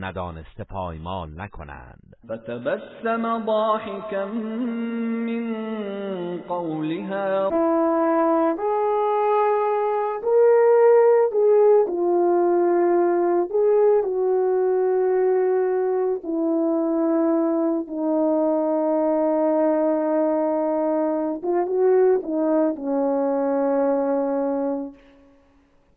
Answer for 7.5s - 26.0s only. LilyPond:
\new Staff \with { instrumentName = "horn" } { \time 4/4 \tempo 4 = 110 e'2 gis'2~ | gis'4 ais'2 gis'4 | f'2. gis'4 | fis'1 |
e'2. dis'4~ | dis'1~ | dis'4. f'8 fis'4 dis'4 | cis'1 | }